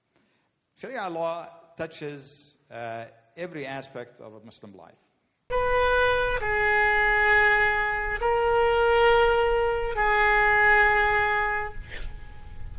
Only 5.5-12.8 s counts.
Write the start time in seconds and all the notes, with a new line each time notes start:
5.50 B4
6.40 G#4
8.20 A#4
9.95 G#4